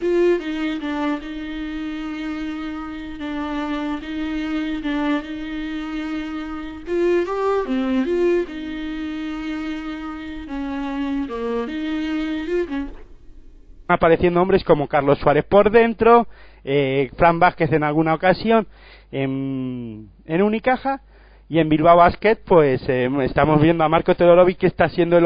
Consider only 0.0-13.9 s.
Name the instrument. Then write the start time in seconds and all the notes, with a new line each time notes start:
viola
0.01 F4
0.39 D#4
0.80 D4
1.21 D#4
3.19 D4
4.01 D#4
4.82 D4
5.22 D#4
6.87 F4
7.26 G4
7.65 C4
8.05 F4
8.47 D#4
10.47 C#4
11.29 A#3
11.67 D#4
12.47 F4
12.68 C#4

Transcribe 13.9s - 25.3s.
apareciendo hombres como Carlos Suárez por dentro, eh, Fran Vázquez en alguna ocasión en, en Unicaja y en Bilbao Basket pues eh, estamos viendo a Marco Todorovic que está siendo el